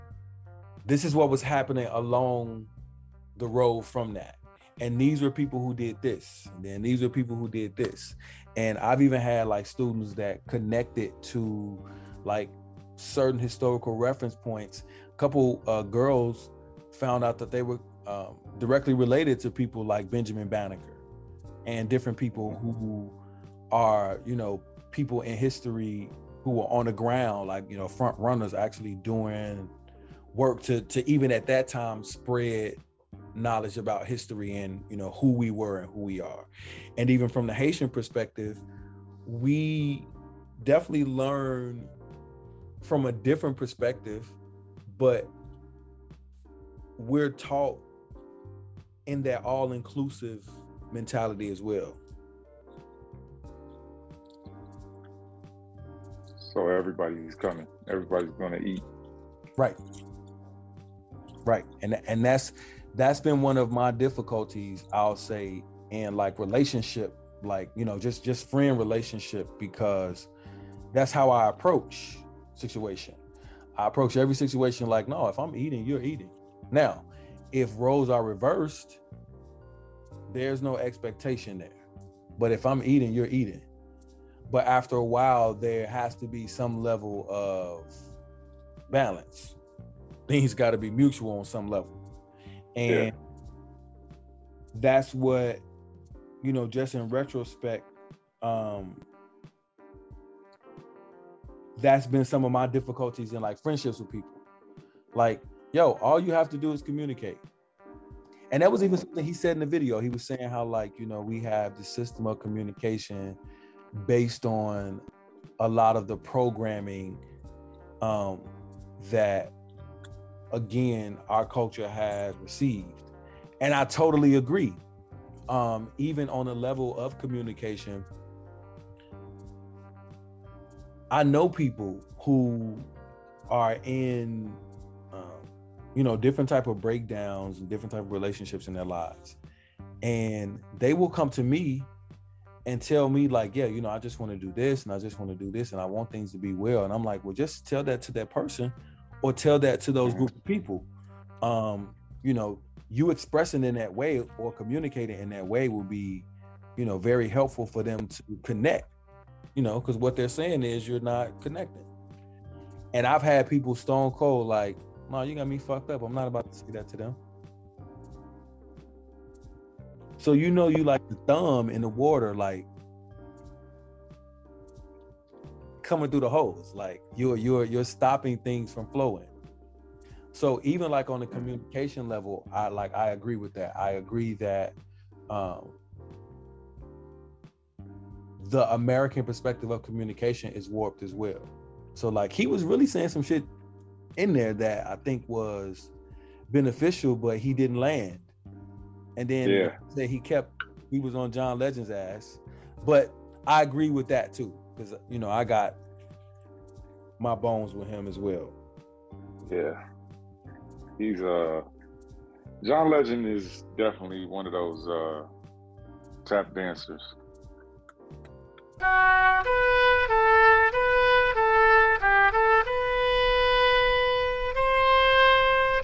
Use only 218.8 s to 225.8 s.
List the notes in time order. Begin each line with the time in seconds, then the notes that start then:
218.80 F#4
219.44 B4
220.08 A4
220.72 B4
221.35 A4
222.00 G4
222.32 A4
222.65 B4
224.55 C5